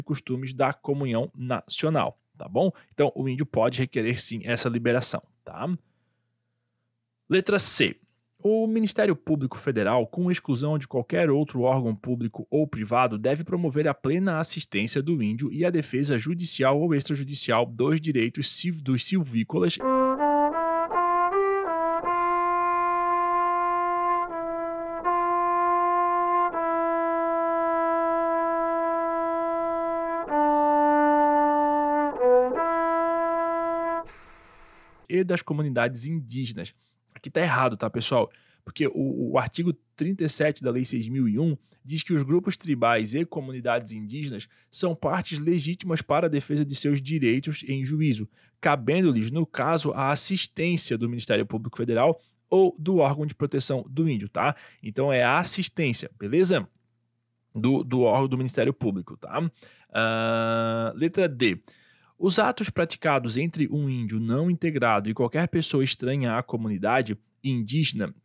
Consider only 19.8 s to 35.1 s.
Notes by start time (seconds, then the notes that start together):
19.80 C4
20.17 D4
20.51 E4
20.94 F4
21.31 G4
21.65 E4
22.04 F4
24.29 E4
25.04 F4
26.52 E4
30.28 D4
32.16 B3
32.55 E4